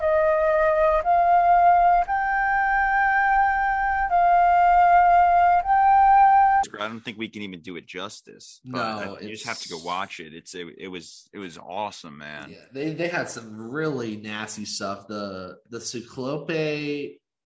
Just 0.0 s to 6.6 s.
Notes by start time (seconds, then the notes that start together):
0.00 D#5
1.03 F5
2.06 G5
4.09 F5
5.62 G5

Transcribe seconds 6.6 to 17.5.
Yeah. great. I don't think we can even do it justice. but No, I- you just have to go watch it. It's it, it was it was awesome, man. Yeah, they they had some really nasty stuff. The the Ciclope